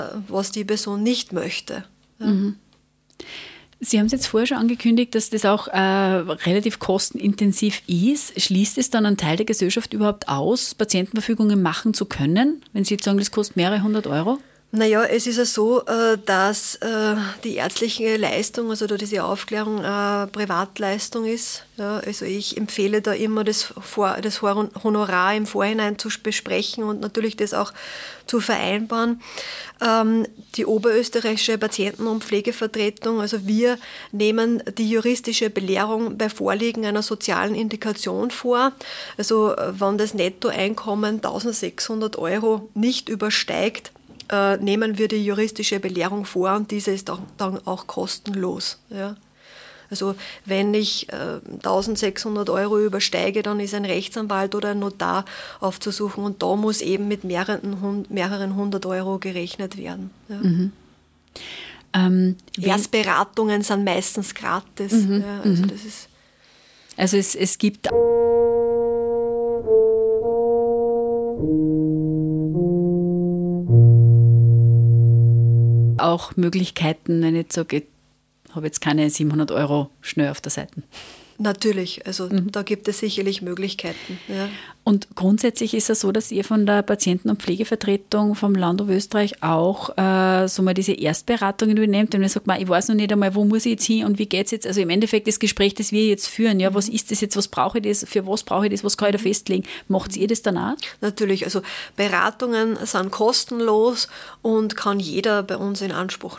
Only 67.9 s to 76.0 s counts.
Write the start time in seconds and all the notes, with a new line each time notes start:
67.90 A#3
69.64 A3
70.21 A#3
71.38 D#3
72.53 F3
73.67 A#2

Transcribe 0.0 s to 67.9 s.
was die Person nicht möchte. Ja. Mhm. Sie haben es jetzt vorher schon angekündigt, dass das auch äh, relativ kostenintensiv ist. Schließt es dann einen Teil der Gesellschaft überhaupt aus, Patientenverfügungen machen zu können, wenn Sie jetzt sagen, das kostet mehrere hundert Euro? Naja, es ist ja so, äh, dass äh, die ärztliche Leistung, also diese Aufklärung, äh, Privatleistung ist. Also ich empfehle da immer das, das Honorar im Vorhinein zu besprechen und natürlich das auch zu vereinbaren. Ähm, die Oberösterreichische Patienten- und Pflegevertretung, also wir nehmen die juristische Belehrung bei Vorliegen einer sozialen Indikation vor. Also wenn das Nettoeinkommen 1600 Euro nicht übersteigt, äh, nehmen wir die juristische Belehrung vor und diese ist auch, dann auch kostenlos. Ja. Also wenn ich äh, 1600 Euro übersteige, dann ist ein Rechtsanwalt oder ein Notar aufzusuchen und da muss eben mit mehreren, mehreren hundert Euro gerechnet werden. Ja. Mhm. Ähm, Erstberatungen sind meistens gratis. Mhm, ja, also, mhm. das ist also es, es gibt